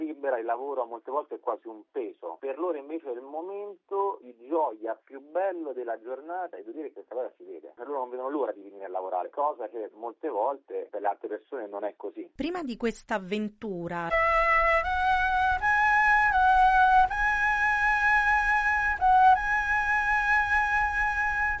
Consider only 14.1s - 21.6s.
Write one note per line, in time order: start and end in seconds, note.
14.10 14.83 E5
14.83 15.58 F#5
15.60 16.31 G#5
16.31 17.06 F#5
17.09 18.97 G#5
18.99 19.34 F#5
19.34 21.59 G#5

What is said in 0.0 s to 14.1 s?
libera il lavoro molte volte è quasi un peso, per loro invece è il momento di gioia più bello della giornata e devo dire che questa cosa si vede. Per loro non vedono l'ora di venire a lavorare, cosa che molte volte per le altre persone non è così. Prima di questa avventura,